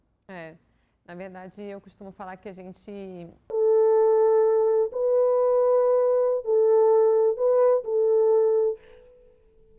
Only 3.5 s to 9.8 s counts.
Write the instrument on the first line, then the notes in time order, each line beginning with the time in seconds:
horn
3.50 A4
4.92 B4
6.44 A4
7.37 B4
7.84 A4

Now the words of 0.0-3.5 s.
É, na verdade eu costumo falar que a gente